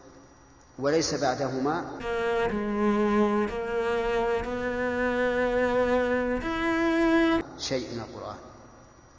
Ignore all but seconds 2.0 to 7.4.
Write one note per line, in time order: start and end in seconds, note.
2.00 2.49 A#3
2.50 3.48 G#3
3.48 4.44 A#3
4.44 6.41 B3
6.41 7.40 E4